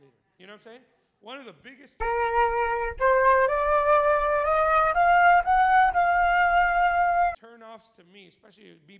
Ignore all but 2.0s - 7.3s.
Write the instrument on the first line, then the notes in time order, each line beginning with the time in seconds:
flute
2.00 A#4
2.99 C5
3.48 D5
4.44 D#5
4.94 F5
5.44 F#5
5.93 F5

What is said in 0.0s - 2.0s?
leader. You know what I'm saying? One of the biggest